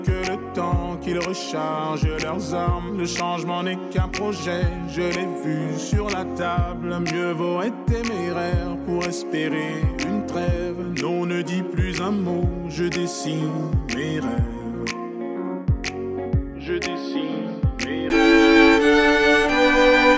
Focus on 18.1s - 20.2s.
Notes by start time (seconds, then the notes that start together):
18.10 C#4 E4 A4 G5
18.80 D4 F#5
19.48 B3 B4 G5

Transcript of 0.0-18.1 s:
que le temps qu'ils rechargent leurs armes. Le changement n'est qu'un projet, je l'ai vu sur la table. Mieux vaut être téméraire pour espérer une trêve. Non, ne dis plus un mot, je dessine mes rêves. Je dessine mes